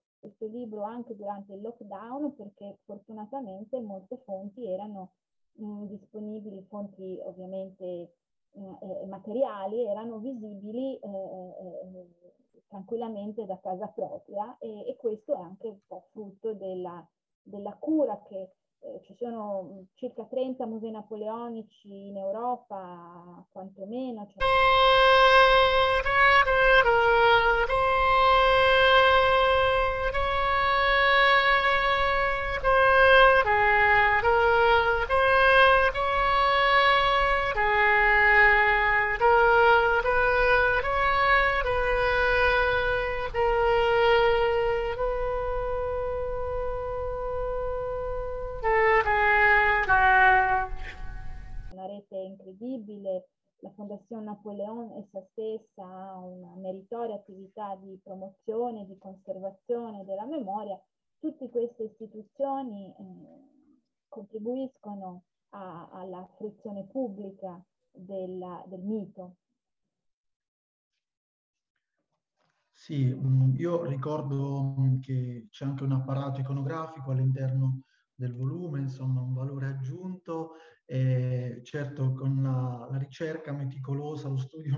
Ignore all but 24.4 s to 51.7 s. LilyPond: \new Staff \with { instrumentName = "oboe" } { \time 4/4 \tempo 4 = 73 c''2 cis''8 c''8 ais'4 | c''2. cis''4~ | cis''2 c''4 gis'4 | ais'4 c''4 cis''2 |
gis'2 ais'4 b'4 | cis''4 b'2 ais'4~ | ais'4 b'2.~ | b'4. a'8 gis'4 fis'4 | }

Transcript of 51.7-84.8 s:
una rete incredibile, la Fondazione Napoleon essa stessa ha una meritoria attività di promozione, di conservazione della memoria. Tutte queste istituzioni eh, contribuiscono a, alla fruizione pubblica della, del mito. Sì, mm, io ricordo che c'è anche un apparato iconografico all'interno del volume, insomma un valore aggiunto e certo con la, la ricerca meticolosa, lo studio